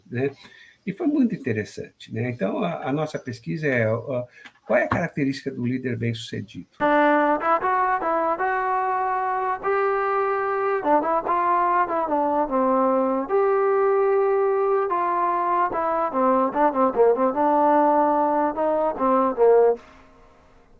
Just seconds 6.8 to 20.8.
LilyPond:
\new Staff \with { instrumentName = "trombone" } { \time 4/4 \tempo 4 = 148 d'4. e'8 fis'4 e'4 | fis'2. g'4~ | g'2 d'8 e'8 f'4~ | f'8 e'8 d'4 c'2 |
g'1 | f'2 e'4 c'4 | d'8 c'8 ais8 c'8 d'2~ | d'4 dis'4 c'4 ais4 | }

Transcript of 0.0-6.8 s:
Né? E foi muito interessante. Né? Então, a, a nossa pesquisa é a, qual é a característica do líder bem-sucedido.